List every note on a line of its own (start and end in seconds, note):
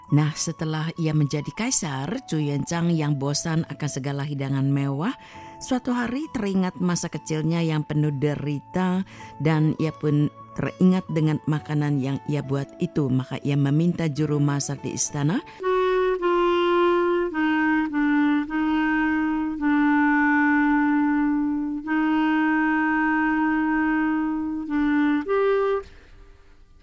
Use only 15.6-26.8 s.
15.60 16.17 F#4
16.19 17.31 F4
17.31 17.87 D#4
17.89 18.46 D4
18.47 19.57 D#4
19.57 21.83 D4
21.83 24.66 D#4
24.67 25.23 D4
25.25 25.82 G4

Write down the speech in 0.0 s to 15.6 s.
Nah setelah ia menjadi kaisar, Cu Yenchang yang bosan akan segala hidangan mewah, suatu hari teringat masa kecilnya yang penuh derita dan ia pun teringat dengan makanan yang ia buat itu. Maka ia meminta juru masak di istana